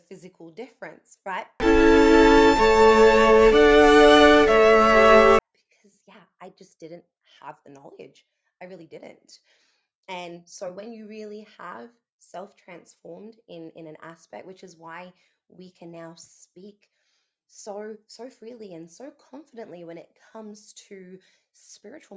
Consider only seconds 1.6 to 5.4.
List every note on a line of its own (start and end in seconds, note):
1.60 2.57 C#4
1.60 2.56 E4
1.60 2.55 A4
1.60 3.52 A5
2.56 3.51 A3
2.56 4.93 A4
2.56 3.51 C#5
3.51 4.46 D4
3.51 4.46 D5
3.51 4.47 F#5
4.47 5.39 A3
4.47 5.39 C#5
4.47 5.39 E5
4.93 5.39 G4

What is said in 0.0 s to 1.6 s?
physical difference, right?